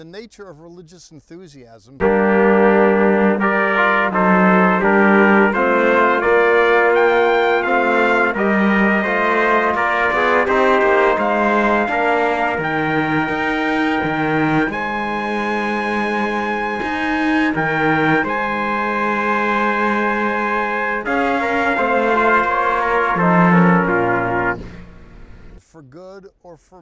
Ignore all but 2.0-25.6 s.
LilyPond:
<<
  \new Staff \with { instrumentName = "trumpet" } { \time 4/4 \tempo 4 = 85 g'2 d''4 c''4 | ais'4 c''4 d''4 g''4 | f''4 dis''2 d''4 | c''4 f''2 g''4~ |
g''2 gis''2~ | gis''2 g''4 gis''4~ | gis''2. f''4~ | f''4 cis''4 c''8 ais'4. | }
  \new Staff \with { instrumentName = "trumpet" } { \time 4/4 d'2 ais'4 a'4 | g'4 f'2.~ | f'4 ais'4 c''4 ais'8 gis'8 | g'4 c''4 ais'2~ |
ais'2 c''2~ | c''2 ais'4 c''4~ | c''2. gis'8 ais'8 | c''4. ais'8 a'4 f'4 | }
  \new Staff \with { instrumentName = "trombone" } { \time 4/4 ais2 g'8 f'8 dis'4 | d'4 c'4 ais2 | c'4 g'4 f'2 | dis'2 d'4 dis'4~ |
dis'1~ | dis'1~ | dis'2. cis'4 | c'8 f'4. dis'8 cis'4. | }
  \new Staff \with { instrumentName = "cello" } { \time 4/4 g2. fis4 | g4 a4 ais2 | a4 g4 a4 ais8 b8 | c'8 ais8 gis4 ais4 dis4 |
dis'4 dis4 gis2~ | gis4 dis'4 dis4 gis4~ | gis2. cis'4 | a4 ais4 f4 ais,4 | }
>>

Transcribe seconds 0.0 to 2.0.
nature of religious enthusiasm,